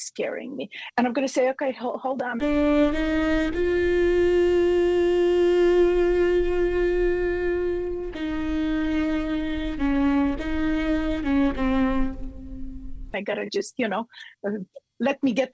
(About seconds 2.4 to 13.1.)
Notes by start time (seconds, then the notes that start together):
2.40 D4
2.93 D#4
3.54 F4
8.14 D#4
9.78 C#4
10.39 D#4
11.23 C#4
11.56 C4